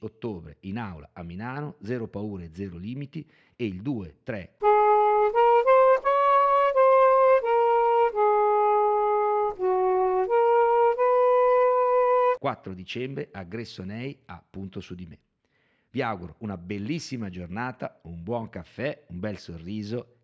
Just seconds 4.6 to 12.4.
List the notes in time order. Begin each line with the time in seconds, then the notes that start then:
4.61 G#4
5.33 A#4
5.64 C5
6.02 C#5
6.73 C5
7.41 A#4
8.12 G#4
9.56 F#4
10.27 A#4
10.95 B4